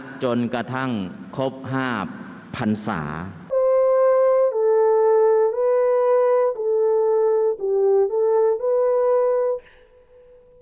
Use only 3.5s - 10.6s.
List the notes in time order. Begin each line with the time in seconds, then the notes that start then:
3.50 C5
4.52 A4
5.52 B4
6.55 A4
7.59 G4
8.09 A4
8.59 B4